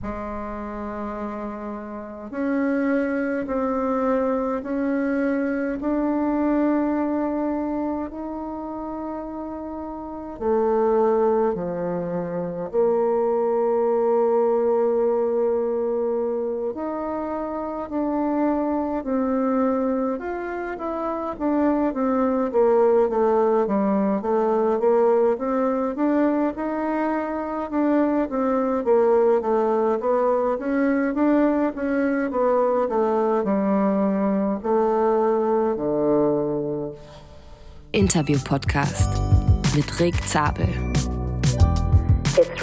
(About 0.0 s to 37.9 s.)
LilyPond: \new Staff \with { instrumentName = "bassoon" } { \time 4/4 \tempo 4 = 52 gis2 cis'4 c'4 | cis'4 d'2 dis'4~ | dis'4 a4 f4 ais4~ | ais2~ ais8 dis'4 d'8~ |
d'8 c'4 f'8 e'8 d'8 c'8 ais8 | a8 g8 a8 ais8 c'8 d'8 dis'4 | d'8 c'8 ais8 a8 b8 cis'8 d'8 cis'8 | b8 a8 g4 a4 d4 | }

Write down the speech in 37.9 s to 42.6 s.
Interview-Podcast mit Rick Zabel. It's